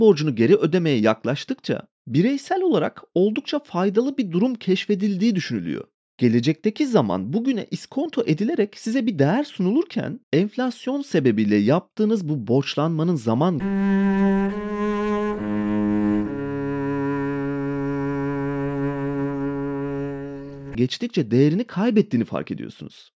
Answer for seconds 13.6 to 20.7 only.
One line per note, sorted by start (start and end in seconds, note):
13.60 14.50 G3
14.50 15.38 G#3
15.38 16.25 G#2
16.25 20.73 C#3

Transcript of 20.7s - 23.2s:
geçtikçe değerini kaybettiğini fark ediyorsunuz.